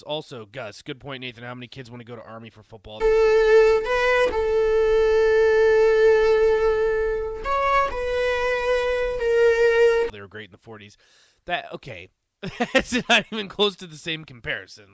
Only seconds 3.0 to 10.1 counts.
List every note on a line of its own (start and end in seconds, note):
3.00 3.85 A4
3.85 4.29 B4
4.31 7.42 A4
7.44 7.89 C#5
7.91 9.19 B4
9.19 10.08 A#4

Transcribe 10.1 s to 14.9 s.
They were great in the '40s. That okay. That's not even close to the same comparison.